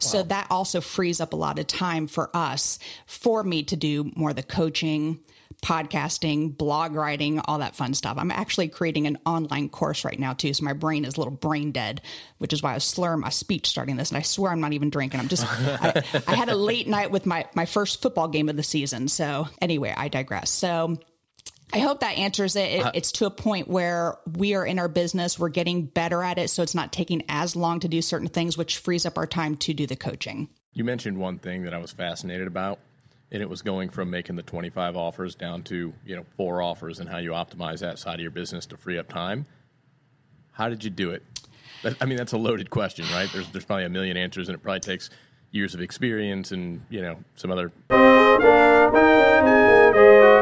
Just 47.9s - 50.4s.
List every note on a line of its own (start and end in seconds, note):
47.90 48.39 C4
47.90 48.42 C4
47.90 48.15 G4
47.90 48.39 D#5
48.15 48.40 G#4
48.39 48.92 A#3
48.39 48.93 D4
48.39 49.43 A#4
48.39 48.90 F5
48.92 49.17 D#4
48.92 49.95 D#4
48.92 49.44 G5
49.17 49.41 C#4
49.41 49.66 C4
49.41 49.93 G#4
49.41 49.92 G#5
49.68 49.93 A#3
49.92 50.41 G#3
49.92 50.20 G#4
49.92 50.41 C5
49.92 50.41 D#5
50.20 50.41 F#4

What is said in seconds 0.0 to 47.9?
So that also frees up a lot of time for us, for me to do more of the coaching, podcasting, blog writing, all that fun stuff. I'm actually creating an online course right now too. So my brain is a little brain dead, which is why I slur my speech starting this. And I swear I'm not even drinking. I'm just, I, I had a late night with my, my first football game of the season. So anyway, I digress. So I hope that answers it. it. Uh, it's to a point where we are in our business, we're getting better at it. So it's not taking as long to do certain things, which frees up our time to do the coaching. You mentioned one thing that I was fascinated about and it was going from making the 25 offers down to you know four offers and how you optimize that side of your business to free up time how did you do it i mean that's a loaded question right there's, there's probably a million answers and it probably takes years of experience and you know some other